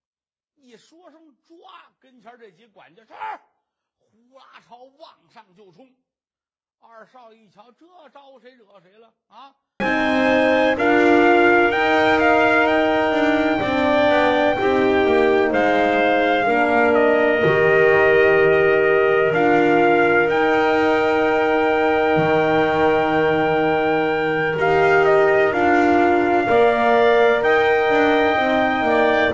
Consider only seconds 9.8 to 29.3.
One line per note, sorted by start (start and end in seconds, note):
9.80 10.77 C4
9.80 10.77 D#4
9.80 10.76 C5
9.80 10.75 G#5
10.77 11.70 D4
10.77 11.72 F4
10.77 13.59 A#4
10.77 11.71 F5
11.70 13.11 D#4
11.70 13.61 D#4
11.70 12.19 G5
12.19 12.66 F5
12.66 15.52 G5
13.11 13.59 D4
13.59 14.09 C4
13.59 14.57 D4
13.59 14.54 D5
14.09 14.56 B3
14.58 15.05 C4
14.58 16.45 D#4
14.58 15.49 G4
15.05 15.53 A#3
15.49 16.47 G#3
15.49 16.45 C5
15.49 16.94 F5
16.45 17.43 A#3
16.45 17.41 D4
16.45 26.45 A#4
16.94 19.32 D#5
17.45 19.32 D#3
17.45 19.35 G4
19.32 20.26 D4
19.32 20.30 F4
19.32 20.29 F5
20.26 22.16 D#4
20.26 24.57 D#4
20.26 24.58 G5
22.16 24.54 D#3
24.57 25.52 D#4
24.57 25.52 G4
24.57 25.05 F5
25.05 25.52 D#5
25.52 26.47 D4
25.52 26.46 F4
25.52 27.42 F5
26.46 27.42 A#3
26.46 28.37 A#4
26.46 27.43 D5
27.42 27.89 D#4
27.42 28.86 D#5
27.42 29.33 G5
27.89 28.35 D4
28.35 28.82 C4
28.35 29.32 D#4
28.82 29.29 A#3
28.82 29.33 D5